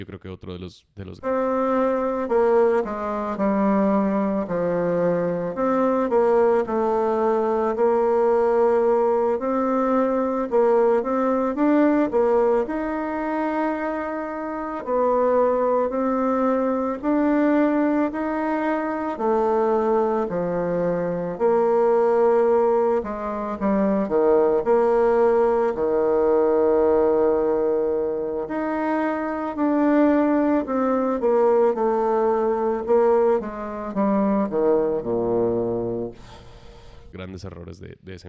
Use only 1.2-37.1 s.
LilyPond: \new Staff \with { instrumentName = "bassoon" } { \time 4/4 \tempo 4 = 55 c'4 ais8 gis8 g4 f4 | c'8 ais8 a4 ais4. c'8~ | c'8 ais8 c'8 d'8 ais8 dis'4.~ | dis'8 b4 c'4 d'4 dis'8~ |
dis'8 a4 f4 ais4. | gis8 g8 dis8 ais4 dis4.~ | dis4 dis'4 d'4 c'8 ais8 | a4 ais8 gis8 g8 dis8 ais,4 | }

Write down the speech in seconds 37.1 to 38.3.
grandes errores de, de ese